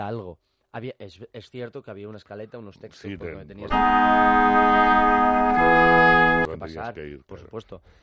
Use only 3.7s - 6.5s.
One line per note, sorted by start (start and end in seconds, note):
3.70 5.56 G#3
3.70 6.45 B3
3.70 5.53 D#4
3.70 6.45 G#4
5.55 6.45 E3
5.55 6.45 G#4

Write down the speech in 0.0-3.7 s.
a algo. Había, es, es cierto que había una escaleta, unos textos Sí, por de- donde tenías